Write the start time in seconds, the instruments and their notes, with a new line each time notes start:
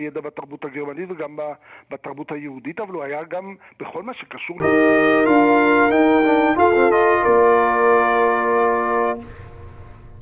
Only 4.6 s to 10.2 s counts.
4.60 tuba D#4, trombone G4, horn A#4, trumpet D#5
5.25 tuba D4, trombone F4, trumpet F5
5.89 tuba D#4, trombone D#4, trumpet G5
6.23 trombone D4
6.55 trombone F4, tuba F4, horn A4, trumpet F5
6.74 trombone C4
6.91 trombone F4, trumpet D#5
7.21 tuba A#3, horn A#4, trumpet D5